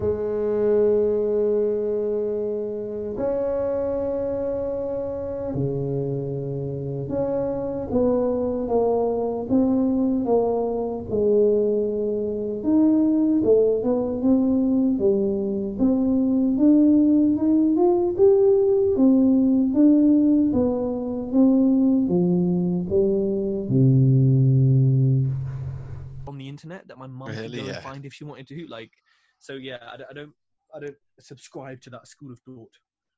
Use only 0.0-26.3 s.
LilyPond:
\new Staff \with { instrumentName = "tuba" } { \time 4/4 \tempo 4 = 76 gis1 | cis'2. cis4~ | cis4 cis'4 b4 ais4 | c'4 ais4 gis2 |
dis'4 a8 b8 c'4 g4 | c'4 d'4 dis'8 f'8 g'4 | c'4 d'4 b4 c'4 | f4 g4 c2 | }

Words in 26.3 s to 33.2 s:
on the internet that my mum could go Yeah. and find if she wanted to. Like, so yeah, I don't, I don't I don't subscribe to that school of thought.